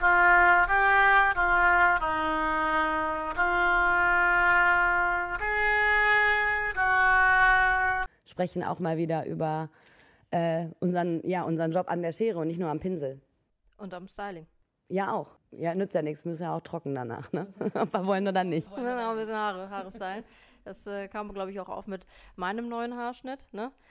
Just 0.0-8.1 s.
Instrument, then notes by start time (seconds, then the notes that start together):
oboe
0.00 F4
0.67 G4
1.35 F4
1.99 D#4
3.36 F4
5.39 G#4
6.74 F#4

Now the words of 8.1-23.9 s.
sprechen auch mal wieder über äh, unseren, ja, unseren Job an der Schere und nicht nur am Pinsel. Und am Styling. Ja, auch. Ja, nützt ja nichts, müssen ja auch trocken danach, ne? Ob wir wollen oder nicht. Wir müssen auch ein bisschen Haare, Haare stylen. Das äh, kam, glaube ich, auch auf mit meinem neuen Haarschnitt, ne?